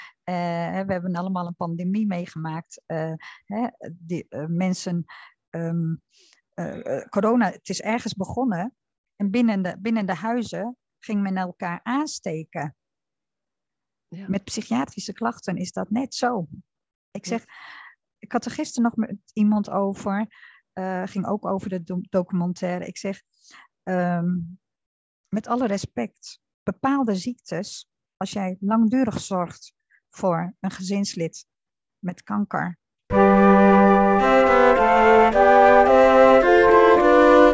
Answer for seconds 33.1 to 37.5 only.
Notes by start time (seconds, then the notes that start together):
33.10 G3 G4 B4 D5
34.19 C4 C5 E5
34.47 B3
34.75 A3 A4 F5
35.32 B3 G4 D5 G5
35.86 C4 C5 E5
36.41 F4 A4 C5
36.71 E4
36.96 D4 B4 D5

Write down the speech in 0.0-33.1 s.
Uh, we hebben allemaal een pandemie meegemaakt. Uh, hè, die, uh, mensen, um, corona, het is ergens begonnen. En binnen de, binnen de huizen ging men elkaar aansteken. Ja. Met psychiatrische klachten is dat net zo. Ik zeg, ik had er gisteren nog met iemand over, uh, ging ook over de documentaire. Ik zeg, ehm, met alle respect, bepaalde ziektes, als jij langdurig zorgt voor een gezinslid met kanker,